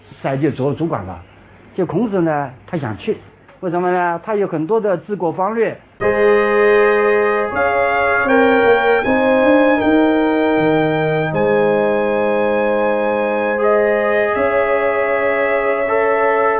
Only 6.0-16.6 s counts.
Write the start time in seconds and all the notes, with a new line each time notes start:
6.00 G#3 G#4 C5 D#5
7.50 C#4 C#5 F5
8.23 C4 A#4 G5
8.64 A#3
9.04 C4 D#4 C5 G#5
9.42 D4
9.77 A#4 G5
9.83 D#4
10.57 D#3
11.32 G#3 C5 G#5
13.57 G#4 D#5
14.34 C#4 C#5 E5
15.88 A4